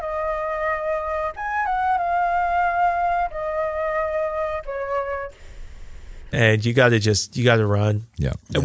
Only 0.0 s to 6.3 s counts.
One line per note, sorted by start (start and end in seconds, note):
0.00 1.32 D#5
1.35 1.65 G#5
1.65 1.98 F#5
1.98 3.29 F5
3.30 4.62 D#5
4.65 5.31 C#5